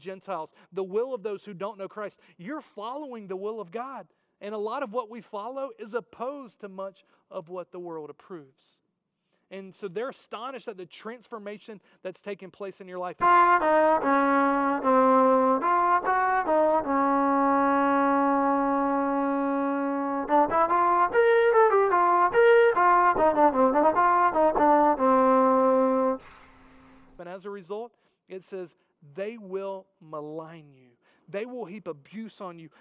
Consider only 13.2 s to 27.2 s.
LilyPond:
\new Staff \with { instrumentName = "trombone" } { \time 4/4 \tempo 4 = 148 f'4 dis'4 cis'2 | c'2 f'4 fis'4 | dis'4 cis'2.~ | cis'1~ |
cis'4. d'8 e'8 f'4 ais'8~ | ais'8 a'8 g'8 f'4 ais'4 f'8~ | f'8 dis'8 d'8 c'8 d'16 dis'16 f'4 dis'8 | d'4 c'2. | }